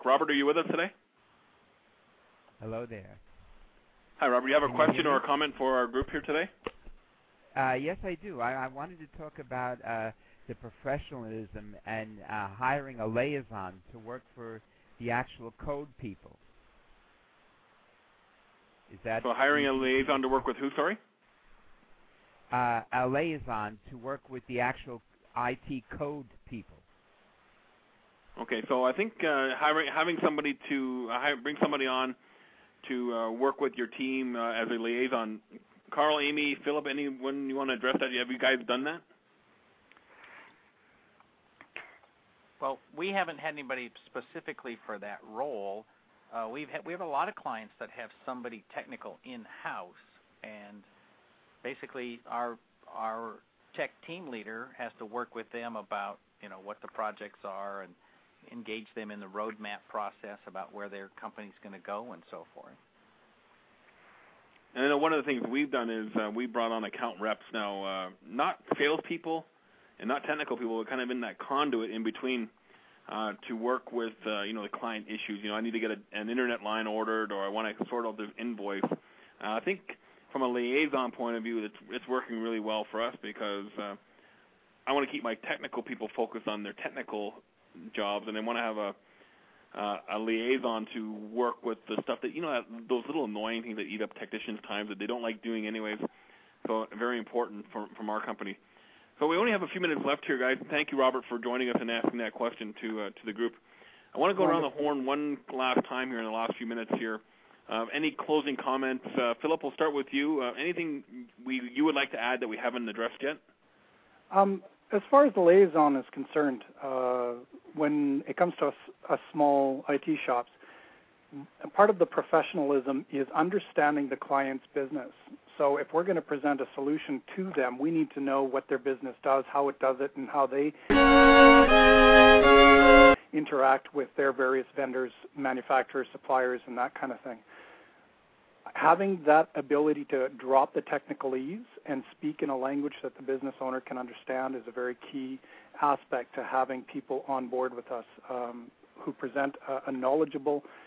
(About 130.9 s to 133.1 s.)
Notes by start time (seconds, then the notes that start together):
130.90 A#3 C#4 C#5 F#5
131.65 C4 G#4 D#5 G#5
132.41 C#4 C#5 F5
132.81 C5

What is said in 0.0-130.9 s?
Robert, are you with us today? Hello there. Hi, Robert. You have a question or a comment for our group here today? Uh, yes, I do. I, I wanted to talk about uh, the professionalism and uh, hiring a liaison to work for the actual code people. Is that so? Hiring a liaison to work with who? Sorry. Uh, a liaison to work with the actual IT code people. Okay, so I think uh, hiring, having somebody to uh, bring somebody on to uh, work with your team uh, as a liaison. Karl, Amy, Philip, anyone you want to address that? Have you guys done that? Well, we haven't had anybody specifically for that role. Uh, we've had, we have a lot of clients that have somebody technical in house, and basically our our tech team leader has to work with them about you know what the projects are and engage them in the roadmap process about where their company's going to go and so forth. And I know one of the things we've done is uh, we brought on account reps now, uh, not salespeople and not technical people, but kind of in that conduit in between to work with uh, the client issues. I need to get an internet line ordered, or I want to sort out this invoice. Uh, I think from a liaison point of view, it's working really well for us because uh, I want to keep my technical people focused on their technical jobs, and I want to have a uh, liaison to work with the stuff that you know those little annoying things that eat up technicians' time that they don't like doing anyways. So very important from our company. So we only have a few minutes left here, guys. Thank you, Robert, for joining us and asking that question to uh, to the group. I want to go around the horn one last time here in the last few minutes here. Uh, any closing comments? Uh, Philip, we'll start with you. Uh, anything we you would like to add that we haven't addressed yet? Um, as far as the liaison is concerned, uh, when it comes to a, small IT shops, part of the professionalism is understanding the client's business. So if we're going to present a solution to them, we need to know what their business does, how it does it, and how they